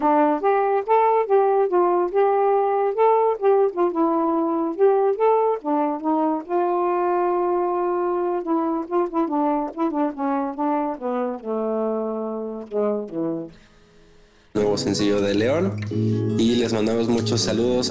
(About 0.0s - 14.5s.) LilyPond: \new Staff \with { instrumentName = "saxophone" } { \time 4/4 \tempo 4 = 142 d'4 g'4 a'4 g'4 | f'4 g'2 a'4 | g'8. f'8 e'2 g'8.~ | g'16 a'4 d'4 dis'4 f'8.~ |
f'1 | e'4 f'8 e'8 d'4 e'8 d'8 | cis'4 d'4 b4 a4~ | a2 gis4 e4 | }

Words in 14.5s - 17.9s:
nuevo sencillo de León y les mandamos muchos saludos